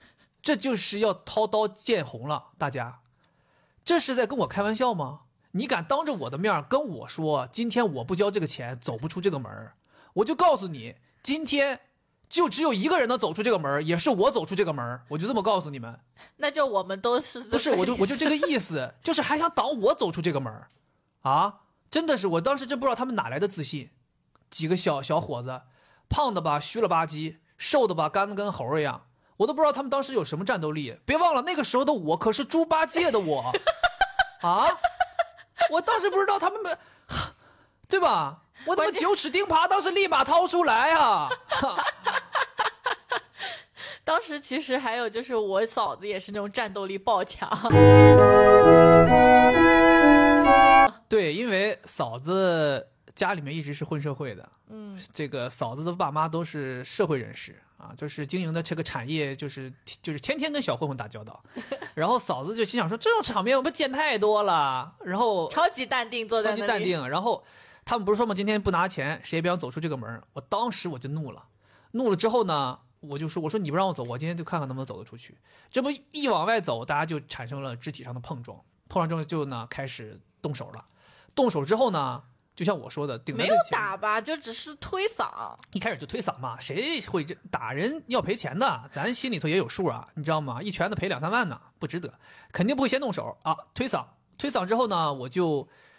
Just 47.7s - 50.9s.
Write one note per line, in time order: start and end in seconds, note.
47.70 48.15 G#2
47.70 49.08 B3
47.70 48.17 D#4
47.70 48.15 G#4
48.15 48.61 G#3
48.15 49.06 G#4
48.15 48.62 D#5
48.61 49.07 E3
48.61 49.06 E5
49.06 49.52 B3
49.06 49.53 D#4
49.06 50.43 B4
49.06 49.51 F#5
49.52 50.87 E4
49.52 50.00 E4
49.52 50.43 G#5
50.00 50.45 D4
50.44 50.87 C#4
50.44 50.87 C#5
50.44 50.87 G5